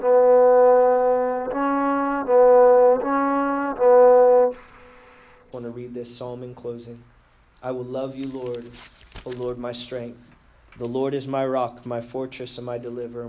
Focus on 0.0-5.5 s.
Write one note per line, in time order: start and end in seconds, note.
0.00 1.50 B3
1.50 2.25 C#4
2.25 3.00 B3
3.01 3.76 C#4
3.76 4.51 B3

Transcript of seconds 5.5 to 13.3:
want to read this psalm in closing. I will love you, Lord, O Lord, my strength. The Lord is my rock, my fortress, and my deliverer,